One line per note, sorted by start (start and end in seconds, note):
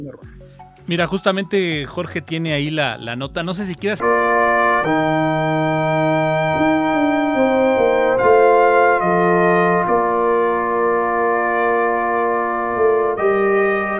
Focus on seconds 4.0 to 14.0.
4.00 4.82 A#3
4.00 4.83 F4
4.00 7.35 A#4
4.00 4.84 D5
4.82 6.48 D#3
4.82 8.18 D#4
4.82 8.17 G5
6.56 6.93 D#4
6.93 7.34 D4
7.34 7.76 C4
7.34 9.02 C5
7.77 8.18 A#3
8.18 9.01 A3
8.18 13.18 F4
8.18 9.00 F5
9.00 9.84 F3
9.00 9.86 A4
9.00 9.83 D#5
9.86 12.76 A#3
9.86 13.99 A#4
9.86 13.16 D5
12.76 13.17 A3
13.16 13.99 G3
13.16 13.99 G4
13.16 13.99 D#5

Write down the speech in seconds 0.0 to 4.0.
un error. Mira, justamente Jorge tiene ahí la, nota, no sé si quieras